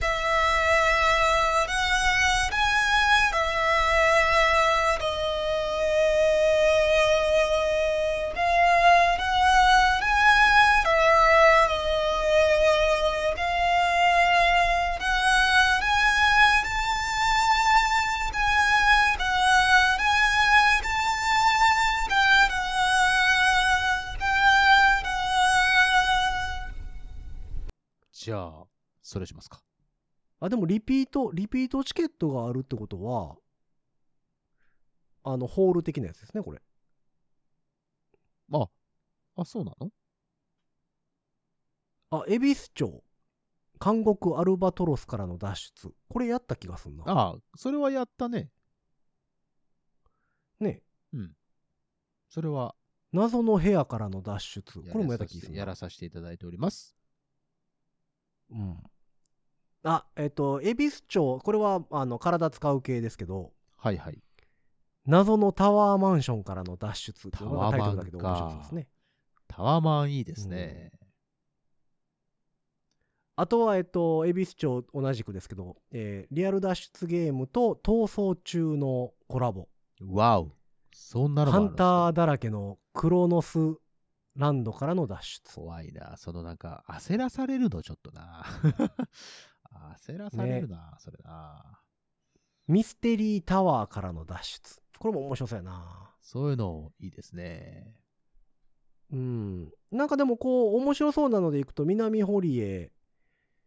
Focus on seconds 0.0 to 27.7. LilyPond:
\new Staff \with { instrumentName = "violin" } { \time 4/4 \tempo 4 = 72 e''2 fis''4 gis''4 | e''2 dis''2~ | dis''2 f''4 fis''4 | gis''4 e''4 dis''2 |
f''2 fis''4 gis''4 | a''2 gis''4 fis''4 | gis''4 a''4. g''8 fis''4~ | fis''4 g''4 fis''2 | }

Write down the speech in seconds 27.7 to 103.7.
じゃあ、それしますか。あ、でもリピート、リピートチケットがあるってことは、あの、ホール的なやつですね、これ。あ、あ、そうなの？あ、恵比寿町。監獄アルバトロスからの脱出。これやった気がすんな。ああ、それはやったね。ね。うん。それは謎の部屋からの脱出。これもやった気がするな。やらさせていただいております。うん。あ、えっ、と、恵比寿町。これは、あの、体使う系ですけど、はいはい。謎のタワーマンションからの脱出っていうのがタイトルだけでタワーマンか面白そうですね。タワマンいいですね。あとは、えっと、恵比寿町同じくですけど、えーリアル脱出ゲームと逃走中のコラボ。わお。そんなのもハンターだらけのクロノスランドからの脱出。怖いな。そのなんか、焦らされるのちょっとな。焦らされるな、それな。ミステリータワーからの脱出。これも面白そうやな。そういうのいいですね。うん。なんかでもこう、面白そうなのでいくと、南堀江